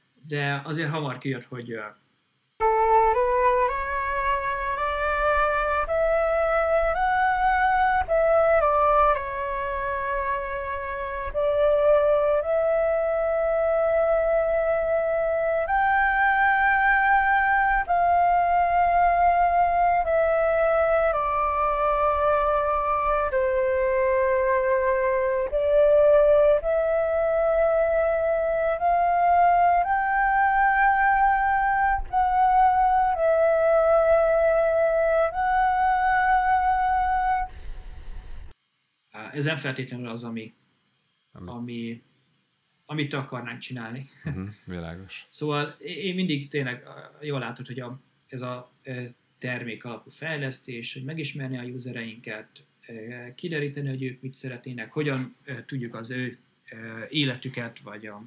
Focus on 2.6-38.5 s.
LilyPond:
\new Staff \with { instrumentName = "flute" } { \time 4/4 \tempo 4 = 55 a'8 b'8 cis''4 d''4 e''4 | fis''4 e''8 d''8 cis''2 | d''4 e''2. | g''2 f''2 |
e''4 d''2 c''4~ | c''4 d''4 e''2 | f''4 g''2 fis''4 | e''2 fis''2 | }